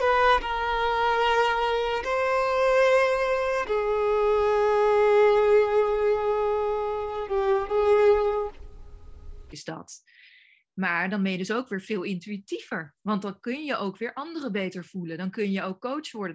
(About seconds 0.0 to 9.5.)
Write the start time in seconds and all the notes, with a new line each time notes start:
0.00 B4
0.41 A#4
2.04 C5
3.66 G#4
7.28 G4
7.68 G#4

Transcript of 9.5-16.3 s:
is dat. Maar dan ben je dus ook weer veel intuïtiever. Want dan kun je ook weer anderen beter voelen. Dan kun je ook coach worden.